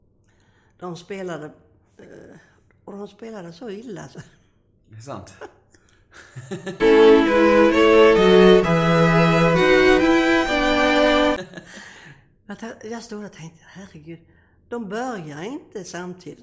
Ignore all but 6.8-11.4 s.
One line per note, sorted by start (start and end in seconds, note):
6.80 7.26 A3
6.80 7.26 C#4
6.80 7.71 E4
6.80 7.24 A4
7.26 7.70 G#3
7.26 8.19 E4
7.26 7.71 B4
7.70 8.16 A3
7.70 8.64 A4
7.70 8.15 C#5
8.15 8.62 F#3
8.15 8.64 F#4
8.15 8.60 D#5
8.63 9.57 E3
8.63 9.54 G#4
8.63 10.47 B4
8.63 9.55 E5
9.54 10.02 D#4
9.54 10.00 F#4
9.54 9.99 F#5
9.99 10.46 E4
9.99 10.47 E4
9.99 11.36 G5
10.47 11.36 B3
10.47 11.36 D4
10.47 11.36 D5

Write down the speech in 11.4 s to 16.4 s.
Jag, stod och tänkte, herregud, de börjar inte samtidigt,